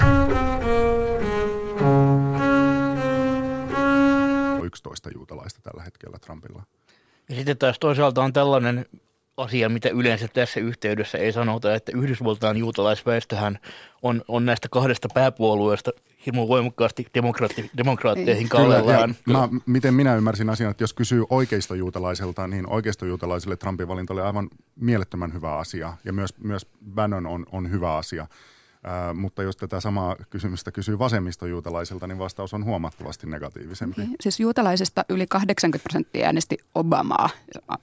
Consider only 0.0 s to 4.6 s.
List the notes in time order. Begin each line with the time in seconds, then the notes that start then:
0.00 C#4
0.31 C4
0.61 A#3
1.21 G#3
1.80 C#3
2.38 C#4
2.96 C4
3.71 C#4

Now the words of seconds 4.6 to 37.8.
on 11 juutalaista tällä hetkellä Trumpilla. Ja sitten taas toisaalta on tällainen asia, mitä yleensä tässä yhteydessä ei sanota, että Yhdysvaltain juutalaisväestöhän on, on näistä kahdesta pääpuolueesta hirmu voimakkaasti demokraatti, demokraatteihin kallellaan. Mä, miten minä ymmärsin asian, että jos kysyy oikeistojuutalaiselta, niin oikeistojuutalaisille Trumpin valinta oli aivan mielettömän hyvä asia ja myös, myös Bannon on, on hyvä asia. Ää, mutta jos tätä samaa kysymystä kysyy vasemmistojuutalaisilta, niin vastaus on huomattavasti negatiivisempi. Okay. Siis juutalaisista yli 80 prosenttia äänesti Obamaa